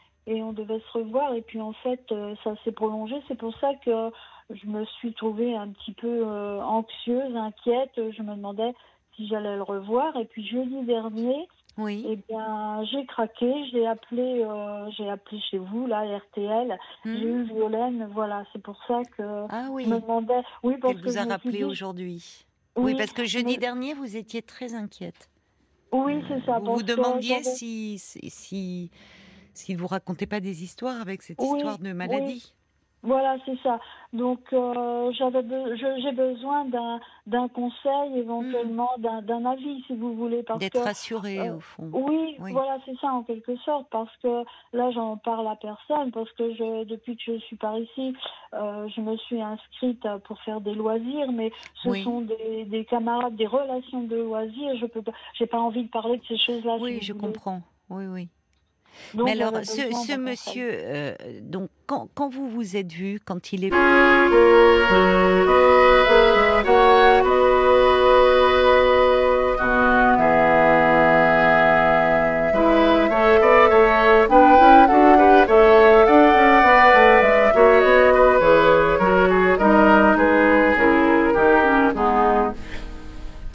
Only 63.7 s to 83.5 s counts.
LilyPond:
<<
  \new Staff \with { instrumentName = "flute" } { \time 4/4 \tempo 4 = 102 cis''2. dis''4 | e''4 fis''4 dis''2~ | dis''2. e''4~ | e''1~ |
e''2 g''4 fis''4 | e''4 fis''2 e''4 | dis''4 cis''2 dis''4 | b'4 ais'2 gis'4 | }
  \new Staff \with { instrumentName = "oboe" } { \time 4/4 gis'4 ais'2 b'4~ | b'4 cis''4 b'2~ | b'2 fis'4 gis'4~ | gis'2. b'4 |
cis''8 d''8 cis''4 b'4 a'8 b'8 | cis''4 d''2~ d''8 cis''8~ | cis''8 b'4. ais'8 gis'8 ais'4 | gis'2 g'4 dis'4 | }
  \new Staff \with { instrumentName = "clarinet" } { \time 4/4 f'2 fis'2 | gis'4 fis'2.~ | fis'2 b2~ | b2. e'4 |
a'2 d'8 e'8 fis'8 g'8 | a'2 b'4. fis'8~ | fis'4 gis'4 fis'4 dis'4~ | dis'4 e'4 dis'8 cis'8 b4 | }
  \new Staff \with { instrumentName = "bassoon" } { \time 4/4 cis'4 ais4 fis4 b4 | ais8 gis8 ais4 b2~ | b2 b,4 e4~ | e2. gis4 |
a8 b8 a4 b8 cis'8 d'4 | a4 d'8 cis'8 b8 a8 gis8 ais8 | b4 e4 fis4 g4 | gis4 cis4 dis4 gis4 | }
>>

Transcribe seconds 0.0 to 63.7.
et on devait se revoir et puis en fait euh, ça s'est prolongé. C'est pour ça que je me suis trouvée un petit peu euh, anxieuse, inquiète. Je me demandais si j'allais le revoir et puis jeudi dernier, oui. Eh bien, j'ai craqué, j'ai appelé, euh, j'ai appelé chez vous, là, RTL. J'ai eu hmm. Violaine, voilà, c'est pour ça que ah, oui. je me demandais. Oui, parce Elle vous a rappelé aujourd'hui. Oui, parce que jeudi dernier, vous étiez très inquiète. Oui, c'est ça. Vous vous demandiez si, si s'il vous racontait pas des histoires avec cette histoire de maladie. Voilà, c'est ça. Donc, euh, j'avais, j'ai besoin d'un, d'un conseil, éventuellement hmm. d'un, avis, si vous voulez, parce d'être rassuré euh, au fond. Oui, voilà, c'est ça en quelque sorte, parce que là, j'en parle à personne, parce que je, depuis que je suis par ici, euh, je me suis inscrite pour faire des loisirs, mais ce sont des, des camarades, des relations de loisirs. Je peux pas, j'ai pas envie de parler de ces choses-là. Oui, je comprends. Oui, oui. Mais alors, ce, monsieur, euh, donc quand, quand, vous vous êtes vu, quand il est